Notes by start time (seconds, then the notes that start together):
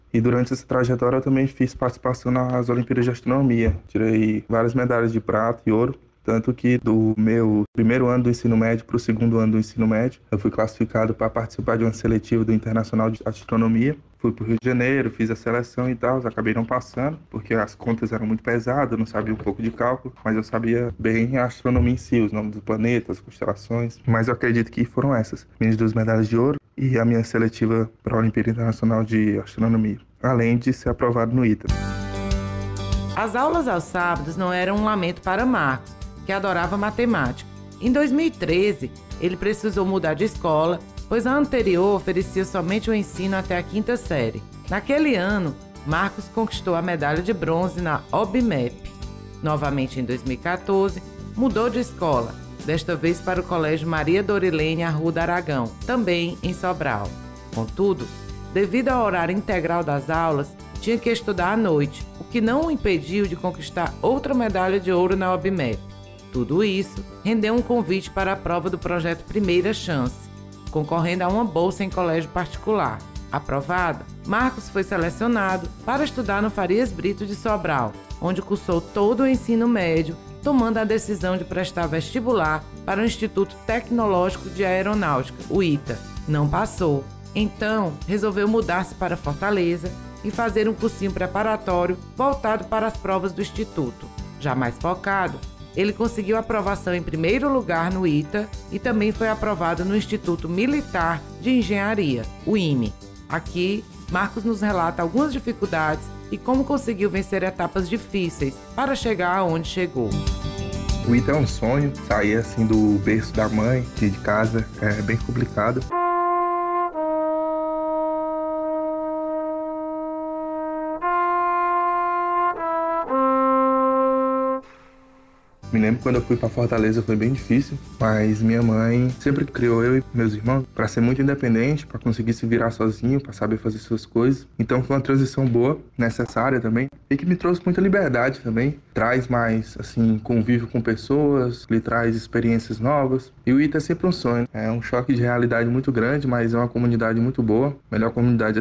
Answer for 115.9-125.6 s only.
115.90 F4
116.92 D#4
121.01 F4
122.55 E4
123.08 C4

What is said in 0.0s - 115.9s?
E durante essa trajetória eu também fiz participação nas Olimpíadas de Astronomia. Tirei várias medalhas de prata e ouro. Tanto que do meu primeiro ano do ensino médio para o segundo ano do ensino médio, eu fui classificado para participar de uma seletiva do Internacional de Astronomia. Fui para o Rio de Janeiro, fiz a seleção e tal, acabei não passando, porque as contas eram muito pesadas, eu não sabia um pouco de cálculo, mas eu sabia bem a astronomia em si, os nomes dos planetas, constelações. Mas eu acredito que foram essas: minhas duas medalhas de ouro e a minha seletiva para a Olimpíada Internacional de Astronomia, além de ser aprovado no ITA. As aulas aos sábados não eram um lamento para Marcos que adorava matemática. Em 2013, ele precisou mudar de escola, pois a anterior oferecia somente o ensino até a quinta série. Naquele ano, Marcos conquistou a medalha de bronze na OBMEP. Novamente em 2014, mudou de escola, desta vez para o Colégio Maria Dorilene Arruda Aragão, também em Sobral. Contudo, devido ao horário integral das aulas, tinha que estudar à noite, o que não o impediu de conquistar outra medalha de ouro na OBMEP. Tudo isso rendeu um convite para a prova do projeto Primeira Chance, concorrendo a uma bolsa em colégio particular. Aprovada, Marcos foi selecionado para estudar no Farias Brito de Sobral, onde cursou todo o ensino médio, tomando a decisão de prestar vestibular para o Instituto Tecnológico de Aeronáutica, o ITA. Não passou. Então, resolveu mudar-se para Fortaleza e fazer um cursinho preparatório voltado para as provas do Instituto. Já mais focado, ele conseguiu aprovação em primeiro lugar no ITA e também foi aprovado no Instituto Militar de Engenharia, o IME. Aqui, Marcos nos relata algumas dificuldades e como conseguiu vencer etapas difíceis para chegar aonde chegou. O ITA é um sonho, sair assim do berço da mãe, de casa, é bem complicado.